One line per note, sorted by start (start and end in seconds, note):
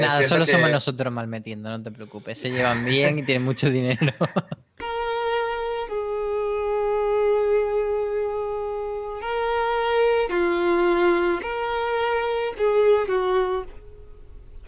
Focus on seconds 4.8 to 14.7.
4.80 5.88 A#4
5.88 9.21 G#4
9.21 10.29 A#4
10.29 11.40 F4
11.42 12.53 A#4
12.57 13.08 G#4
13.08 13.63 F#4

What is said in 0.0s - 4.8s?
Nada, solo somos nosotros mal metiendo, no te preocupes. Se llevan bien y tienen mucho dinero.